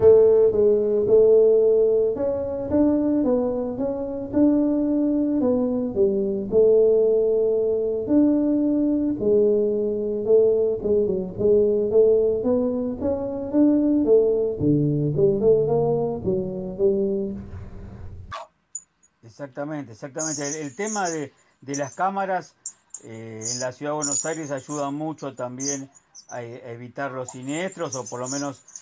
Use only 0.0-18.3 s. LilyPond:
\new Staff \with { instrumentName = "tuba" } { \time 4/4 \tempo 4 = 111 a4 gis4 a2 | cis'4 d'4 b4 cis'4 | d'2 b4 g4 | a2. d'4~ |
d'4 gis2 a4 | gis8 fis8 gis4 a4 b4 | cis'4 d'4 a4 d4 | g8 a8 ais4 fis4 g4 | }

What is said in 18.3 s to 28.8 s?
¿no? Exactamente, exactamente. el tema de, de las cámaras eh, en la ciudad de Buenos Aires ayuda mucho también a, evitar los siniestros o por lo menos